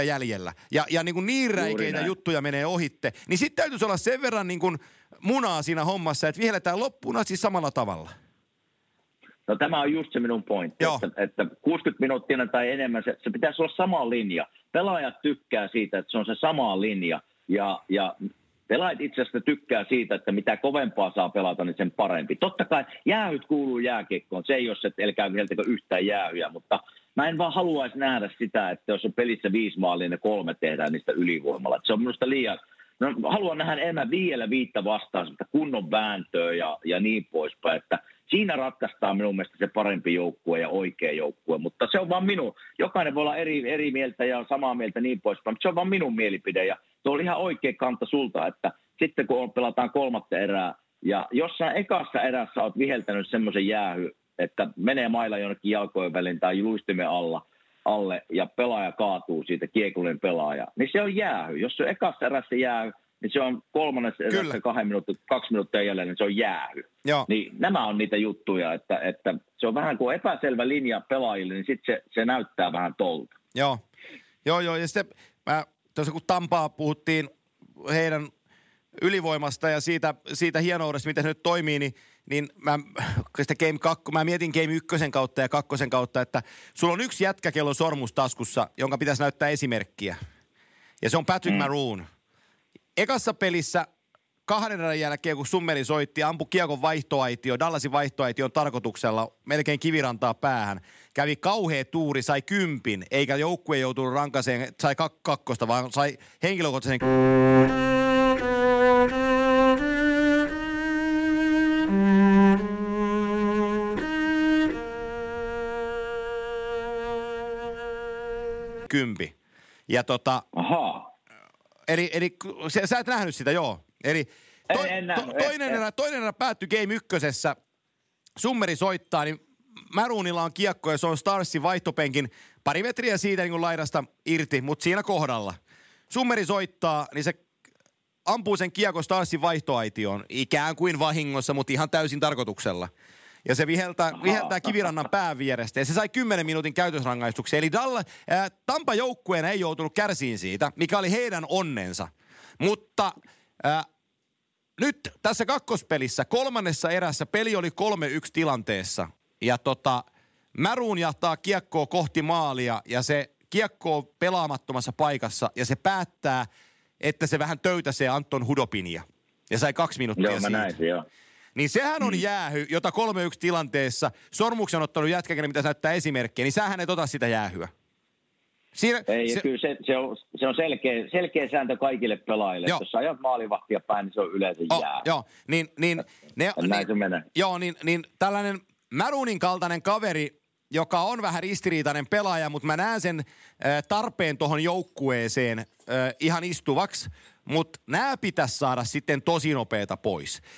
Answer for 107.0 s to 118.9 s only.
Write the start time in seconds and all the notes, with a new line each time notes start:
107.01 C3
107.68 C4
108.39 B3
109.10 C4
109.78 D4
110.48 D#4
111.87 G3
112.57 G#3
114.00 D#4
114.71 A#3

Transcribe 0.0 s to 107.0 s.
jäljellä. Ja, ja niin, kuin niin räikeitä juttuja menee ohitte. Niin sitten täytyisi olla sen verran niin kuin munaa siinä hommassa, että vihelletään loppuun asti samalla tavalla. No tämä on just se minun pointti, Joo. että, että 60 minuuttia tai enemmän, se, se pitäisi olla sama linja. Pelaajat tykkää siitä, että se on se sama linja ja, ja pelaajat itse asiassa tykkää siitä, että mitä kovempaa saa pelata, niin sen parempi. Totta kai jäähyt kuuluu jääkiekkoon, se ei ole se, että älkää viheltäkö yhtään jäähyä, mutta mä en vaan haluaisi nähdä sitä, että jos on pelissä viisi maalia, niin kolme tehdään niistä ylivoimalla. Se on minusta liian, No, haluan nähdä enemmän vielä viittä vastaan, sitä kunnon vääntöä ja, ja niin poispäin, että siinä ratkaistaan minun mielestä se parempi joukkue ja oikea joukkue, mutta se on vaan minun. Jokainen voi olla eri, eri mieltä ja samaa mieltä niin poispäin, mutta se on vaan minun mielipide ja se oli ihan oikea kanta sulta, että sitten kun on, pelataan kolmatta erää ja jossain ekassa erässä olet viheltänyt semmoisen jäähy, että menee mailla jonnekin jalkojen väliin tai luistimen alla, alle ja pelaaja kaatuu siitä kiekollinen pelaaja, niin se on jäähy. Jos se on ekassa erässä jäähy, niin se on kolmannessa erässä kahden minuutin, kaksi minuuttia jäljellä, niin se on jäähy. Joo. Niin nämä on niitä juttuja, että, että se on vähän kuin epäselvä linja pelaajille, niin sitten se, se näyttää vähän tolta. Joo, joo, joo. Ja sitten mä, tuossa kun Tampaa puhuttiin heidän ylivoimasta ja siitä, siitä hienoudesta, miten se nyt toimii, niin, niin mä, sitä game 2, mä mietin game ykkösen kautta ja kakkosen kautta, että sulla on yksi jätkä, kello sormus taskussa, jonka pitäisi näyttää esimerkkiä. Ja se on Patrick mm. Maroon. Ekassa pelissä kahden erän jälkeen, kun Summeri soitti, ampui kiekon vaihtoaitio, Dallasin vaihtoaition tarkoituksella melkein kivirantaa päähän. Kävi kauhea tuuri, sai kympin, eikä joukkue joutunut rankaseen, sai kak- kakkosta, vaan sai henkilökohtaisen